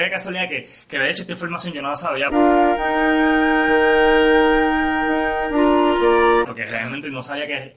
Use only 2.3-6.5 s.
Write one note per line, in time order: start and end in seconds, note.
2.30 2.76 D4
2.30 2.77 F4
2.30 6.00 A#4
2.30 2.77 F5
2.76 3.67 D#4
2.76 5.54 D#4
2.76 5.53 G5
3.67 5.05 D#3
5.07 5.50 D#4
5.50 5.96 D4
5.50 6.45 F4
5.50 6.45 A#5
5.99 6.45 A#3
5.99 6.45 D5